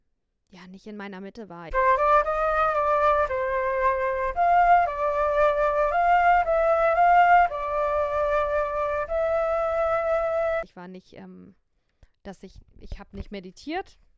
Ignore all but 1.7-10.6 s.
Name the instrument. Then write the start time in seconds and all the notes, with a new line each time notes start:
flute
1.73 C5
1.97 D5
2.24 D#5
2.74 D5
3.29 C5
4.35 F5
4.86 D5
5.91 F5
6.45 E5
6.95 F5
7.49 D5
9.07 E5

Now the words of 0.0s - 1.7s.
ja nicht in meiner Mitte war.